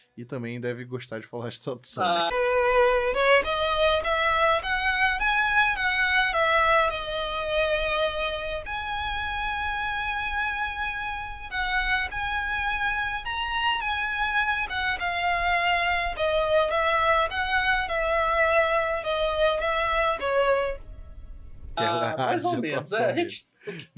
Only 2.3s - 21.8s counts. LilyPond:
\new Staff \with { instrumentName = "violin" } { \time 4/4 \tempo 4 = 104 b'4. cis''8 dis''4 e''4 | fis''4 gis''4 fis''4 e''4 | dis''2. gis''4~ | gis''1 |
fis''4 gis''2 ais''4 | gis''4. fis''8 f''2 | dis''4 e''4 fis''4 e''4~ | e''4 dis''4 e''4 cis''4 | }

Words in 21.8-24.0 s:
Que é ah, mais ou menos. É, a gente...